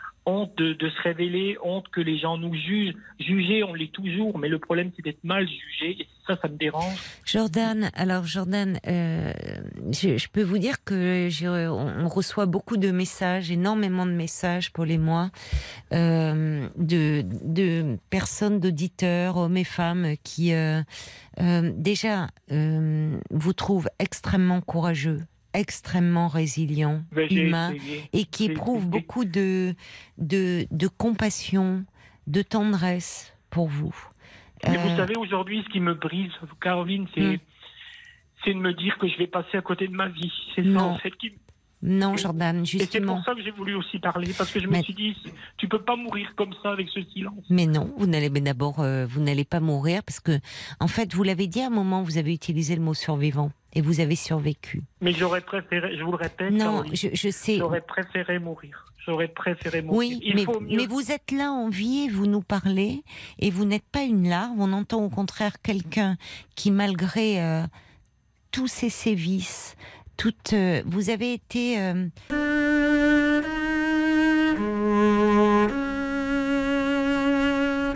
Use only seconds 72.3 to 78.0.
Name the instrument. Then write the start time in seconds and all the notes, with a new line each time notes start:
cello
72.30 D4
73.43 D#4
74.56 G#3
75.69 C#4